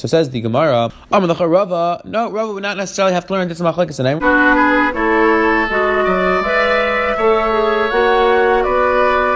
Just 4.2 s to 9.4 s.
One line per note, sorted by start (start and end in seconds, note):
4.20 4.94 B3
4.20 4.92 D4
4.20 4.55 F#4
4.20 4.93 B4
4.55 4.92 G#4
4.93 5.68 A3
4.93 5.67 E4
4.93 6.04 A4
4.93 5.67 C#5
5.69 6.06 G#3
5.69 6.44 F#4
5.69 6.43 D#5
6.04 6.40 F#3
6.04 7.15 D5
6.40 7.14 G#3
6.40 7.18 B4
6.40 7.89 E5
7.17 7.91 A3
7.17 7.51 A4
7.17 8.64 C#5
7.51 7.88 G#4
7.89 8.65 A#3
7.89 9.36 F#4
7.89 8.63 F#5
8.63 9.36 B3
8.63 9.36 B4
8.63 9.36 D5